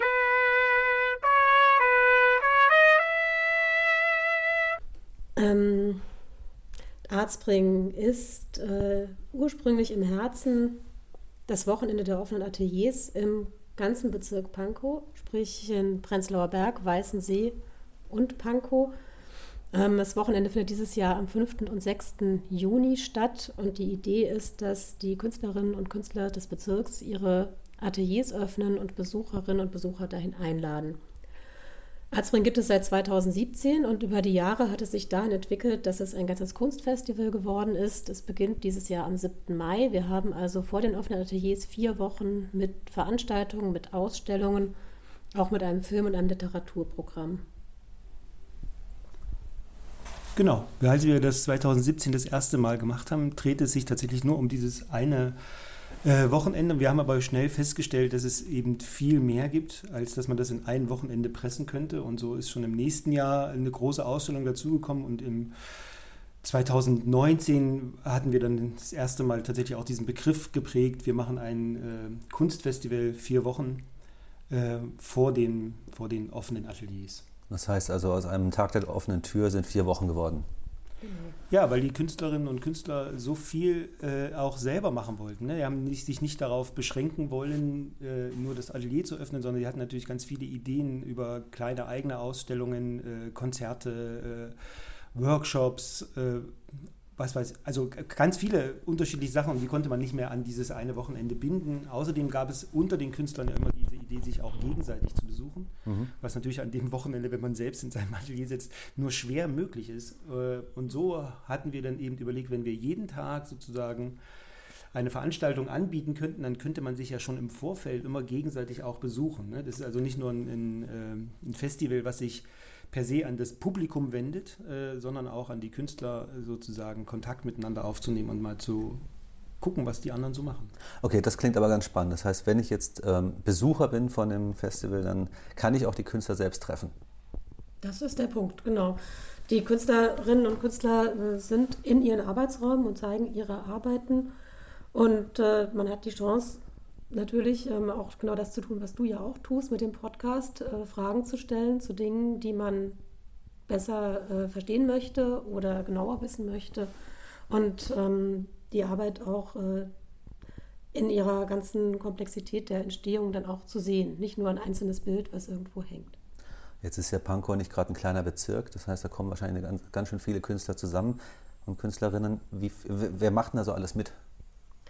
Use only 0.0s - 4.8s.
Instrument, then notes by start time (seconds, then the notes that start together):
trumpet
0.00 B4
1.22 C#5
1.79 B4
2.41 C#5
2.69 D#5
2.98 E5